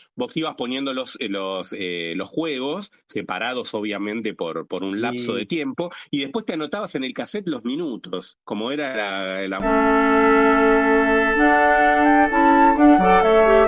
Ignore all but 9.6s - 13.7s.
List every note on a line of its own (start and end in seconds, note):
9.60 11.37 A3
9.60 11.35 C#4
9.60 12.98 A4
9.60 11.34 E5
11.35 12.28 D4
11.35 12.30 D4
11.35 12.04 F#5
12.04 12.27 G5
12.30 12.75 C#4
12.30 12.75 E4
12.30 12.77 A5
12.75 12.98 D4
12.75 13.22 F#5
12.98 13.21 F#3
12.98 13.45 A4
12.98 13.22 D5
13.22 13.67 A3
13.22 13.67 C#5
13.22 13.67 E5
13.45 13.67 G4